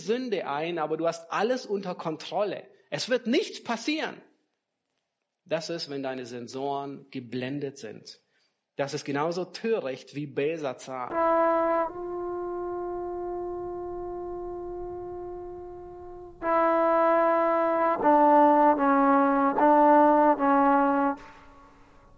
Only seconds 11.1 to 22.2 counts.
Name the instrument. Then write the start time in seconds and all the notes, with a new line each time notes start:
trombone
11.10 E4
11.88 F4
16.41 E4
18.02 D4
18.76 C#4
19.59 D4
20.37 C#4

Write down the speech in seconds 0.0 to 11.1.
Sünde ein, aber du hast alles unter Kontrolle. Es wird nichts passieren. Das ist, wenn deine Sensoren geblendet sind. Das ist genauso töricht wie Belsazar